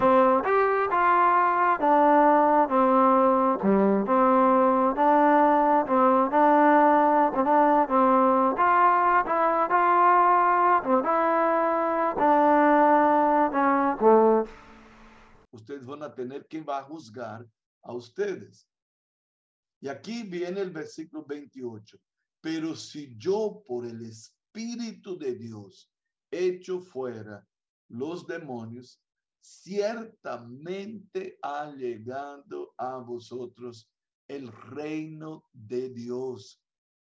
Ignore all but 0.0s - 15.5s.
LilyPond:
\new Staff \with { instrumentName = "trombone" } { \time 4/4 \tempo 4 = 133 c'4 g'4 f'2 | d'2 c'2 | g4 c'2 d'4~ | d'4 c'4 d'2~ |
d'16 c'16 d'4 c'4. f'4~ | f'8 e'4 f'2~ f'8 | c'8 e'2~ e'8 d'4~ | d'2 cis'4 a4 | }